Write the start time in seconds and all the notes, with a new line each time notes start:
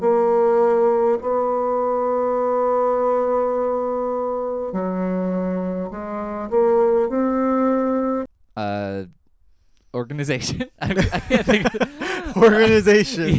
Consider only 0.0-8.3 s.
0.00 A#3
1.21 B3
4.72 F#3
5.90 G#3
6.50 A#3
7.09 C4